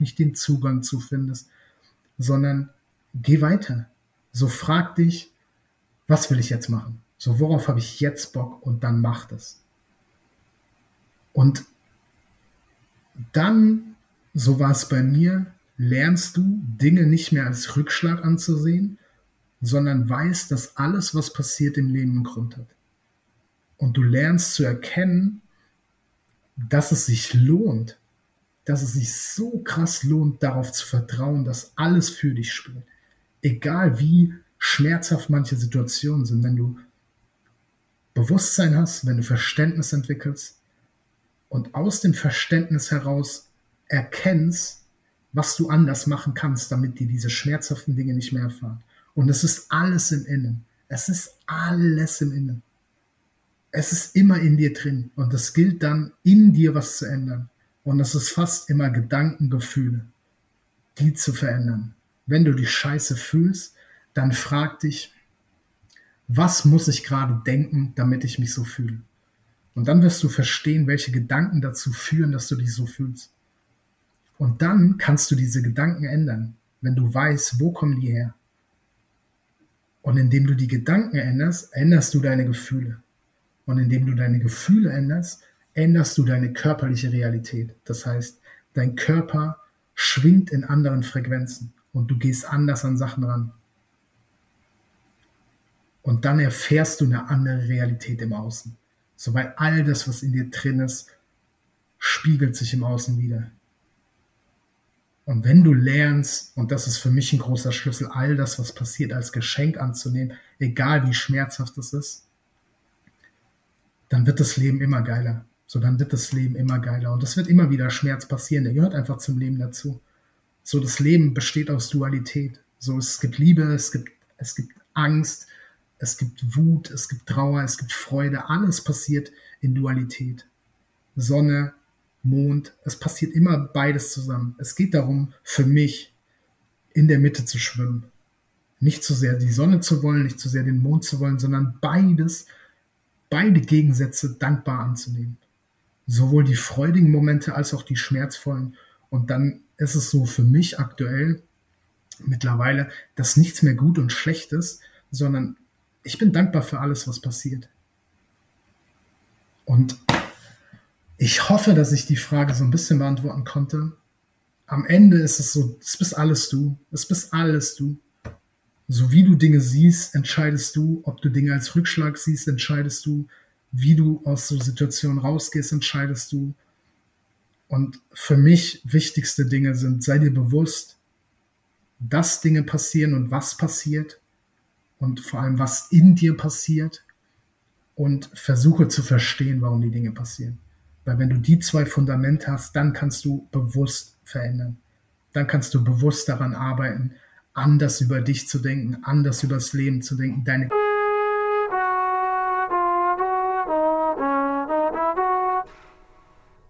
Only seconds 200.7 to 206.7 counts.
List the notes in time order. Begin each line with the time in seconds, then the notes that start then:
200.70 G#4
201.71 F#4
202.70 F4
203.17 F#4
203.67 D#4
204.18 C#4
204.67 D#4
204.93 E4
205.16 F#4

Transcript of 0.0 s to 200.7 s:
nicht den Zugang zu findest, sondern geh weiter. So frag dich, was will ich jetzt machen? So, worauf habe ich jetzt Bock? Und dann mach das. Und dann, so war es bei mir, lernst du Dinge nicht mehr als Rückschlag anzusehen, sondern weißt, dass alles, was passiert im Leben einen Grund hat. Und du lernst zu erkennen, dass es sich lohnt, dass es sich so krass lohnt, darauf zu vertrauen, dass alles für dich spielt. Egal wie schmerzhaft manche Situationen sind, wenn du Bewusstsein hast, wenn du Verständnis entwickelst, und aus dem Verständnis heraus erkennst, was du anders machen kannst, damit dir diese schmerzhaften Dinge nicht mehr erfahren. Und es ist alles im Innen. Es ist alles im Innen. Es ist immer in dir drin. Und es gilt dann, in dir was zu ändern. Und es ist fast immer Gedankengefühle, die zu verändern. Wenn du die Scheiße fühlst, dann frag dich, was muss ich gerade denken, damit ich mich so fühle? Und dann wirst du verstehen, welche Gedanken dazu führen, dass du dich so fühlst. Und dann kannst du diese Gedanken ändern, wenn du weißt, wo kommen die her. Und indem du die Gedanken änderst, änderst du deine Gefühle. Und indem du deine Gefühle änderst, änderst du deine körperliche Realität. Das heißt, dein Körper schwingt in anderen Frequenzen und du gehst anders an Sachen ran. Und dann erfährst du eine andere Realität im Außen. So, weil all das, was in dir drin ist, spiegelt sich im Außen wieder. Und wenn du lernst, und das ist für mich ein großer Schlüssel, all das, was passiert, als Geschenk anzunehmen, egal wie schmerzhaft es ist, dann wird das Leben immer geiler. So, dann wird das Leben immer geiler. Und es wird immer wieder Schmerz passieren. Der gehört einfach zum Leben dazu. So, das Leben besteht aus Dualität. So, es gibt Liebe, es gibt, es gibt Angst, es gibt Wut, es gibt Trauer, es gibt Freude. Alles passiert in Dualität. Sonne, Mond, es passiert immer beides zusammen. Es geht darum, für mich in der Mitte zu schwimmen. Nicht zu sehr die Sonne zu wollen, nicht zu sehr den Mond zu wollen, sondern beides, beide Gegensätze dankbar anzunehmen. Sowohl die freudigen Momente als auch die schmerzvollen. Und dann ist es so für mich aktuell mittlerweile, dass nichts mehr gut und schlecht ist, sondern ich bin dankbar für alles, was passiert. Und ich hoffe, dass ich die Frage so ein bisschen beantworten konnte. Am Ende ist es so, es bist alles du. Es bist alles du. So wie du Dinge siehst, entscheidest du, ob du Dinge als Rückschlag siehst, entscheidest du, wie du aus so Situationen rausgehst, entscheidest du. Und für mich wichtigste Dinge sind, sei dir bewusst, dass Dinge passieren und was passiert und vor allem, was in dir passiert und versuche zu verstehen, warum die Dinge passieren. Weil wenn du die zwei Fundamente hast, dann kannst du bewusst verändern. Dann kannst du bewusst daran arbeiten, anders über dich zu denken, anders über das Leben zu denken, deine